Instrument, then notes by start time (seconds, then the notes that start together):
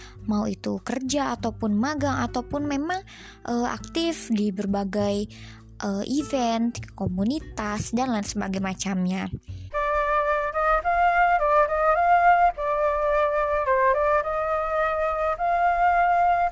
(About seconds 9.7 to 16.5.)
flute
9.72 D5
10.52 D#5
10.83 F5
11.39 D5
11.67 D#5
11.95 F5
12.56 D5
13.66 C5
13.94 D5
14.23 D#5
15.37 F5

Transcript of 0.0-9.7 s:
mau itu kerja ataupun magang ataupun memang uh, aktif di berbagai uh, event, komunitas dan lain sebagainya macamnya.